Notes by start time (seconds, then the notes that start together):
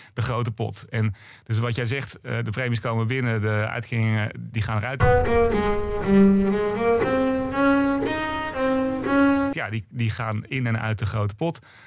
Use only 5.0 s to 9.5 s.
5.00 B3
5.26 A#3
5.52 G#3
6.03 G3
6.51 G#3
6.76 A#3
7.03 C4
7.51 C#4
8.05 D#4
8.53 C4
9.05 C#4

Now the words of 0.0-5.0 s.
de grote pot. En dus wat jij zegt, de premies komen binnen, de uitkeringen die gaan eruit.